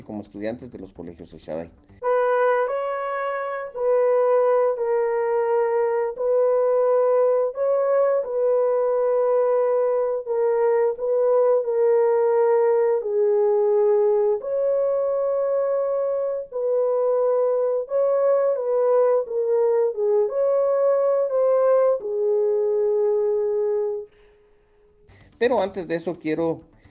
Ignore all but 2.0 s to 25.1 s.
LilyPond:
\new Staff \with { instrumentName = "horn" } { \time 4/4 \tempo 4 = 87 b'4 cis''4. b'4. | ais'2 b'2 | cis''4 b'2. | ais'4 b'4 ais'2 |
gis'2 cis''2~ | cis''4 b'2 cis''4 | b'4 ais'4 gis'8 cis''4. | c''4 gis'2. | }